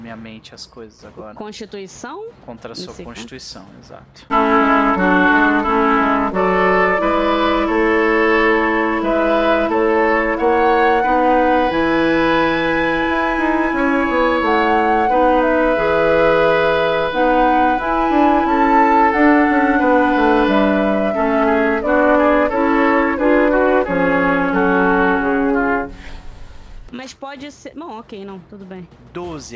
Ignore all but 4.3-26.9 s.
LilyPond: <<
  \new Staff \with { instrumentName = "flute" } { \time 4/4 \tempo 4 = 89 a'2. d''4~ | d''4 cis''2 e''4 | cis''4 fis''2 gis''4~ | gis''2. fis''4~ |
fis''8 e''2~ e''8 fis''4 | gis''4 a''4 fis''2 | e''2 d''4 cis''4 | b'4 cis''4 a'4 gis'4 | }
  \new Staff \with { instrumentName = "oboe" } { \time 4/4 e'4 fis'4 e'4 a'4 | b'4 a'2 b'4 | a'4 cis''4 b'2~ | b'2 cis''2 |
b'1~ | b'4 a'2 b'4~ | b'4 a'8 gis'8 fis'8 gis'8 a'4 | gis'8 fis'8 gis'4 fis'4. f'8 | }
  \new Staff \with { instrumentName = "clarinet" } { \time 4/4 cis'4 d'4 cis'4 fis'4 | e'1~ | e'2 dis'4 e'4~ | e'1 |
dis'4 gis'2 dis'4 | e'2 d'2~ | d'4 cis'4 d'4 e'4 | f'8 fis'8 cis'2. | }
  \new Staff \with { instrumentName = "bassoon" } { \time 4/4 a8 gis8 fis8 gis8 a8 gis8 fis4 | gis4 a2 gis4 | a4 ais4 b4 e4~ | e4 e'8 dis'8 cis'8 b8 a4 |
b4 e2 b4 | e'8 d'8 cis'4 d'8 cis'8 b8 a8 | g4 a4 b4 cis'4 | d'4 f4 fis4 cis4 | }
>>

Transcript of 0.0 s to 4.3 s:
minha mente as coisas agora. Constituição? Contra a sua Nesse caso? constituição, exato.